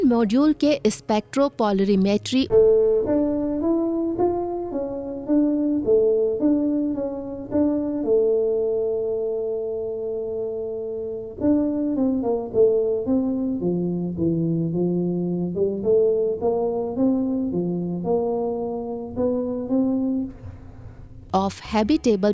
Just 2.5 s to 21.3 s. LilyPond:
\new Staff \with { instrumentName = "tuba" } { \time 4/4 \tempo 4 = 108 a4 d'4 e'4 f'4 | cis'4 d'4 a4 d'4 | cis'4 d'4 a2~ | a1 |
d'4 c'8 ais8 a4 c'4 | f4 e4 f4. g8 | a4 ais4 c'4 f4 | ais2 b4 c'4 | }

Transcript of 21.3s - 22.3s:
of habitable